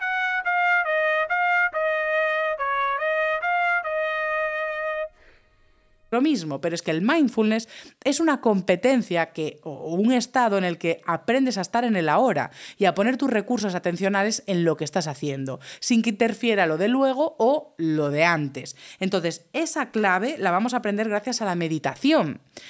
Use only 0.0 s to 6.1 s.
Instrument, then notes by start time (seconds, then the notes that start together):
trumpet
0.00 F#5
0.44 F5
0.84 D#5
1.29 F5
1.73 D#5
2.57 C#5
2.98 D#5
3.41 F5
3.83 D#5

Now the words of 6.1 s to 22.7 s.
lo mismo, pero es que el mindfulness es una competencia que, o un estado en el que aprendes a estar en el ahora y a poner tus recursos atencionales en lo que estás haciendo, sin que interfiera lo de luego o lo de antes. Entonces, esa clave la vamos a aprender gracias a la meditación